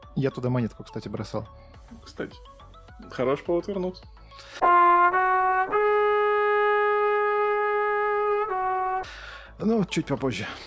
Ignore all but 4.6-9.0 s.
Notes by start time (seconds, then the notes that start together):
4.63 F4
5.12 F#4
5.71 G#4
8.49 F#4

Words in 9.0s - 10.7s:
Ну, чуть попозже.